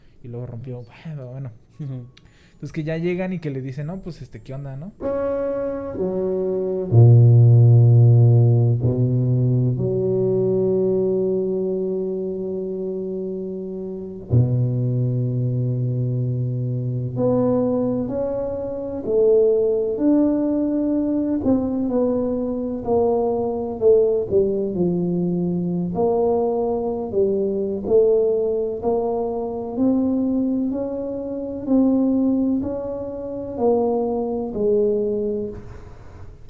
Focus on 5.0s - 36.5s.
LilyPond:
\new Staff \with { instrumentName = "tuba" } { \time 4/4 \tempo 4 = 63 cis'4 fis4 ais,2 | b,4 fis2.~ | fis4.~ fis16 b,2~ b,16~ | b,8. b4 cis'4 a4 d'16~ |
d'4~ d'16 c'8 b4 ais4 a16~ | a16 g8 f4~ f16 ais4~ ais16 g8. | a4 ais4 c'4 cis'4 | c'4 cis'4 ais4 gis4 | }